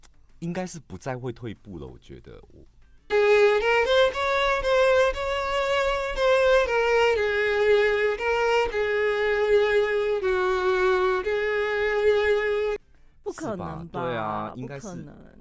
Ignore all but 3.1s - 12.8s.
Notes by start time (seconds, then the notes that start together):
3.10 G#4
3.60 A#4
3.85 C5
4.13 C#5
4.62 C5
5.14 C#5
6.15 C5
6.66 A#4
7.15 G#4
8.18 A#4
8.71 G#4
10.21 F#4
11.24 G#4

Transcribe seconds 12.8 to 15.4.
不可能吧？对啊，应该是。